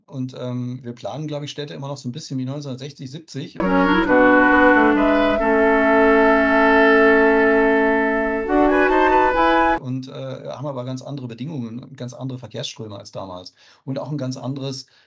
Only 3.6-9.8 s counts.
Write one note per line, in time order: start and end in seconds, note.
3.60 4.04 F#3
3.60 3.85 C#4
3.60 4.07 A#4
3.60 4.04 C#5
3.85 3.93 D4
3.93 4.04 E4
4.04 4.50 B2
4.04 5.36 D4
4.04 4.96 F#4
4.04 4.93 B4
4.50 4.72 B3
4.75 4.94 A3
4.93 5.38 G#3
4.93 5.39 B4
4.93 8.46 E5
5.39 8.46 A3
5.39 8.45 C#4
5.39 8.70 A4
8.45 8.88 D4
8.45 9.33 F#4
8.45 8.68 F#5
8.68 8.90 B4
8.68 8.88 G#5
8.88 9.32 D#4
8.88 9.10 C5
8.88 9.32 A5
9.10 9.77 B4
9.33 9.77 E4
9.33 9.78 E4
9.33 9.78 G#5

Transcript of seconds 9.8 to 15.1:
und äh, haben aber ganz andere Bedingungen, ganz andere Verkehrsströme als damals und auch ein ganz anderes